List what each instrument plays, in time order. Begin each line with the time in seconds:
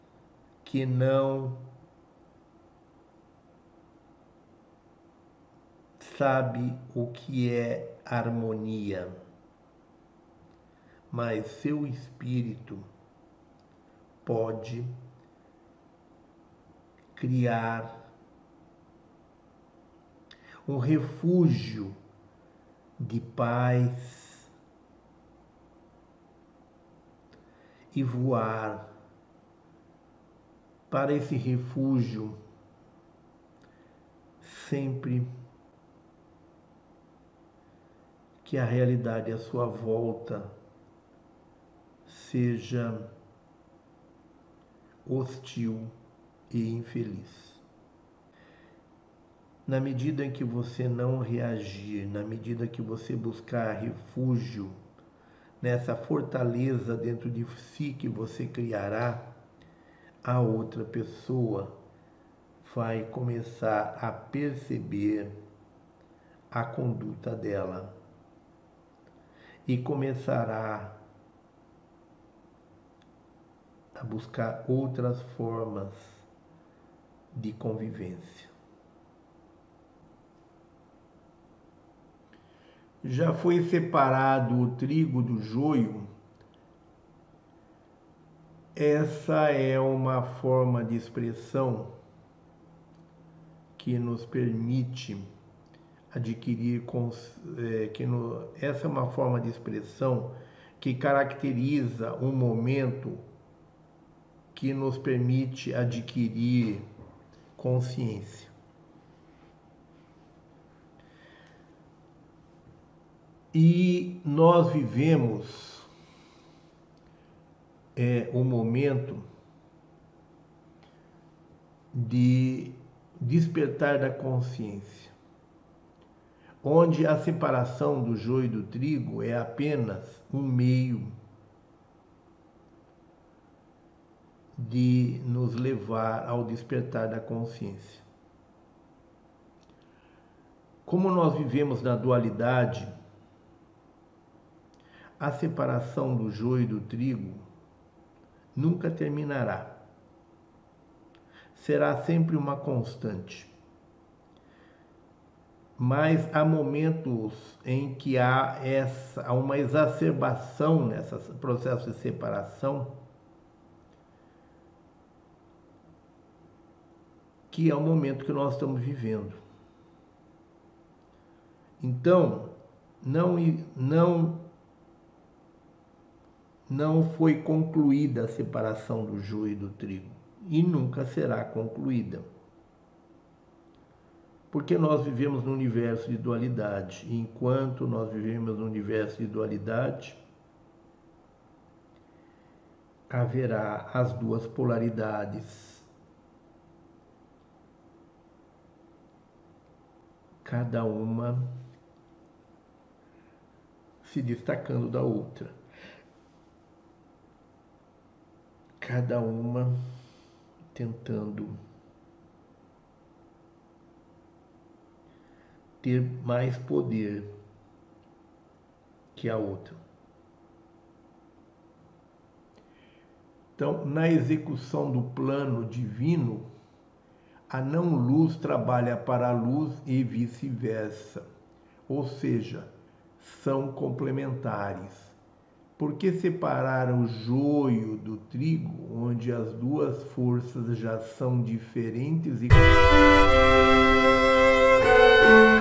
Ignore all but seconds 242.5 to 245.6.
242.50 double bass E4, viola G4, violin B4, oboe E5
242.89 double bass D4
243.25 double bass C4, violin C5
244.82 double bass B3, viola A4, oboe F#5
245.24 double bass A3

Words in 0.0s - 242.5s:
que não sabe o que é harmonia, mas seu espírito pode criar um refúgio de paz e voar para esse refúgio sempre que a realidade à sua volta seja hostil e infeliz. Na medida em que você não reagir, na medida que você buscar refúgio nessa fortaleza dentro de si que você criará, a outra pessoa vai começar a perceber a conduta dela e começará a buscar outras formas de convivência. já foi separado o trigo do joio, essa é uma forma de expressão que nos permite adquirir, é, que no, essa é uma forma de expressão que caracteriza um momento que nos permite adquirir consciência. E nós vivemos é, um momento de despertar da consciência, onde a separação do joio e do trigo é apenas um meio de nos levar ao despertar da consciência. Como nós vivemos na dualidade, a separação do joio e do trigo nunca terminará. Será sempre uma constante. Mas há momentos em que há essa uma exacerbação nesse processo de separação que é o momento que nós estamos vivendo. Então, não, não, não foi concluída a separação do joio e do trigo e nunca será concluída. Porque nós vivemos no universo de dualidade, e enquanto nós vivemos no universo de dualidade, haverá as duas polaridades cada uma se destacando da outra. Cada uma tentando ter mais poder que a outra. Então, na execução do plano divino, a não luz trabalha para a luz e vice-versa, ou seja, são complementares. Por que separar o joio do trigo, onde as duas forças já são diferentes e